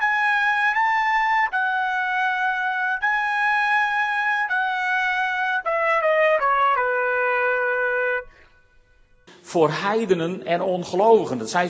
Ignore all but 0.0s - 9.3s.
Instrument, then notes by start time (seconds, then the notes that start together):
trumpet
0.00 G#5
0.74 A5
1.51 F#5
3.00 G#5
4.49 F#5
5.64 E5
6.01 D#5
6.39 C#5
6.76 B4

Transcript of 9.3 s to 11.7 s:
voor heidenen en ongelovigen. Dat zijn